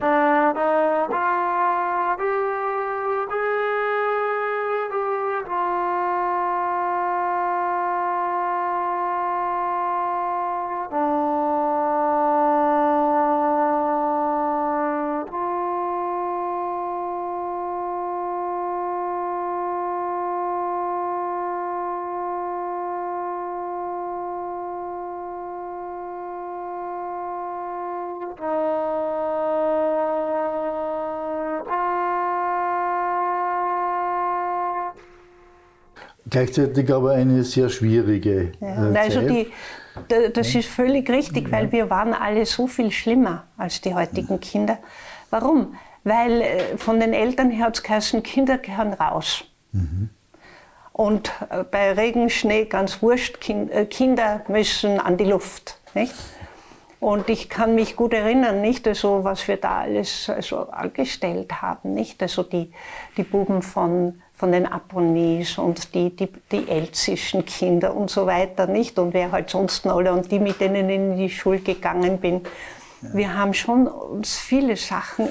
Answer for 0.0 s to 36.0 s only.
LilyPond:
\new Staff \with { instrumentName = "trombone" } { \time 4/4 \tempo 4 = 55 d'8 dis'8 f'4 g'4 gis'4~ | gis'8 g'8 f'2.~ | f'2 d'2~ | d'2 f'2~ |
f'1~ | f'1~ | f'2 dis'2~ | dis'4 f'2. | }